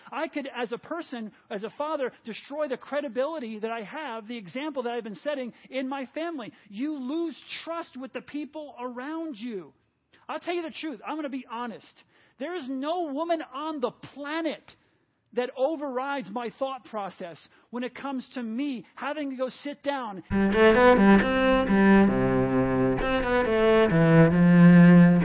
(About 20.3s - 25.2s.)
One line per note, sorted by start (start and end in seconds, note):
20.31 20.53 G3
20.53 20.75 A3
20.75 20.97 B3
20.97 21.19 G3
21.22 21.66 C4
21.68 22.08 G3
22.08 22.97 C3
23.01 23.23 C4
23.23 23.45 B3
23.45 23.89 A3
23.90 24.31 E3
24.31 25.20 F3